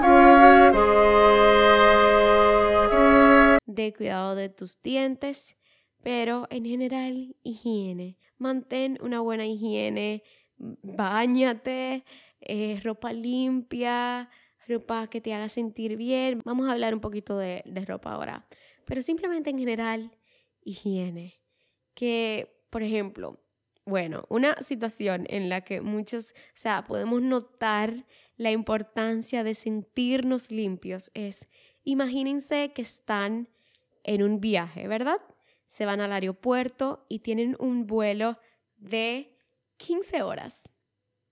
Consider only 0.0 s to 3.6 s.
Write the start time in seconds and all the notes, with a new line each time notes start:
0.00 C#4 F4 C#5 F5
0.38 F#4
0.71 G#3 G#4 C5 D#5
2.88 C#4 C#5 E5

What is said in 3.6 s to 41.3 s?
de cuidado de tus dientes, pero en general higiene. Mantén una buena higiene, bañate, eh, ropa limpia, ropa que te haga sentir bien. Vamos a hablar un poquito de, de ropa ahora, pero simplemente en general higiene. Que, por ejemplo, bueno, una situación en la que muchos, o sea, podemos notar la importancia de sentirnos limpios es, imagínense que están en un viaje, ¿verdad? Se van al aeropuerto y tienen un vuelo de 15 horas.